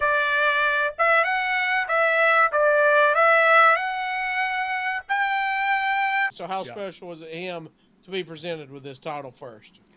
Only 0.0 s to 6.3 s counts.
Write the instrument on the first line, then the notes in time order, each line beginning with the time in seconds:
trumpet
0.00 D5
0.98 E5
1.23 F#5
1.88 E5
2.51 D5
3.14 E5
3.76 F#5
5.08 G5